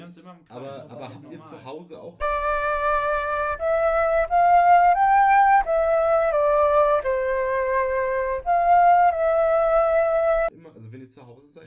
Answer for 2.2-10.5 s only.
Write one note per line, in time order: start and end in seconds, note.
2.20 3.58 D5
3.58 4.27 E5
4.29 4.94 F5
4.94 5.63 G5
5.65 6.32 E5
6.32 7.01 D5
7.03 8.41 C5
8.44 9.11 F5
9.11 10.49 E5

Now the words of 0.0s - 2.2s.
uns immer im Kreis, aber, aber habt ihr zu Hause auch